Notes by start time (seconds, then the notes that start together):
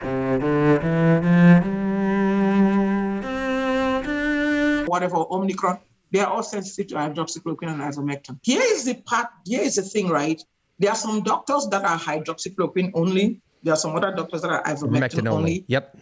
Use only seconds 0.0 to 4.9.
0.03 C3
0.40 D3
0.81 E3
1.22 F3
1.62 G3
3.22 C4
4.04 D4